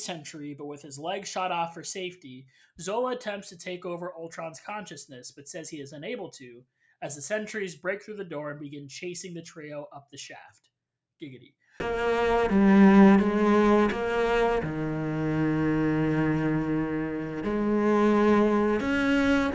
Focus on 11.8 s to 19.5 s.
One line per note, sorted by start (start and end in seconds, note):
11.80 12.50 A#3
12.50 13.19 G3
13.19 13.89 G#3
13.91 14.61 A#3
14.62 17.43 D#3
17.43 18.80 G#3
18.80 19.51 C#4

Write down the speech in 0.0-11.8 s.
sentry, but with his leg shot off for safety, Zola attempts to take over Ultron's consciousness, but says he is unable to, as the sentries break through the door and begin chasing the trio up the shaft. Giggity.